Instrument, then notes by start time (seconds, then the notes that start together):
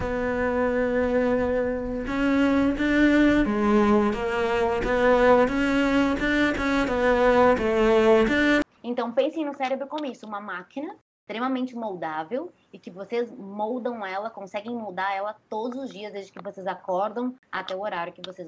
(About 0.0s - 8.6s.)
cello
0.00 B3
2.07 C#4
2.77 D4
3.45 G#3
4.13 A#3
4.83 B3
5.48 C#4
6.19 D4
6.57 C#4
6.87 B3
7.58 A3
8.28 D4